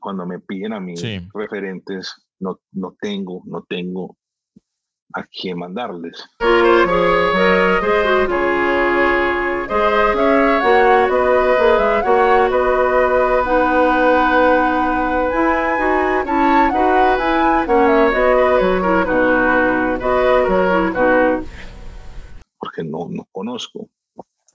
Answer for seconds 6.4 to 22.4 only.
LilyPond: <<
  \new Staff \with { instrumentName = "flute" } { \time 4/4 \tempo 4 = 128 cis''2 dis''2 | cis''2. dis''4 | e''4 fis''4 dis''4. e''8 | fis''4 dis''2 fis''4~ |
fis''2. gis''4~ | gis''4 a''4 fis''4 gis''4 | fis''8 e''8 dis''4 cis''4 b'4~ | b'4 dis''4 cis''4 b'4 | }
  \new Staff \with { instrumentName = "oboe" } { \time 4/4 ais'8 c''8 cis''2 c''4 | gis'2. c''4 | cis''2 b'2 | cis''4 b'2.~ |
b'1~ | b'4 cis''4 b'2 | cis''4. b'4 ais'8 fis'4~ | fis'4 b'4 ais'4 fis'4 | }
  \new Staff \with { instrumentName = "clarinet" } { \time 4/4 f'4 gis'4 ais'4 gis'8 fis'8 | f'2. gis'4~ | gis'4 fis'2 gis'4 | fis'2. dis'4~ |
dis'2. e'4 | fis'4 e'4 fis'4 e'4 | cis'4 fis'4. e'8 dis'4~ | dis'4 fis'4. e'8 dis'4 | }
  \new Staff \with { instrumentName = "bassoon" } { \time 4/4 ais4 f4 fis4 gis4 | cis2. gis4 | cis'4 ais4 b4 ais8 gis8 | ais4 b2.~ |
b2. e'4 | dis'4 cis'4 dis'4 e'4 | ais4 b4 fis4 b,4~ | b,4 b4 fis4 b,4 | }
>>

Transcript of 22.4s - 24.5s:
porque no, no conozco.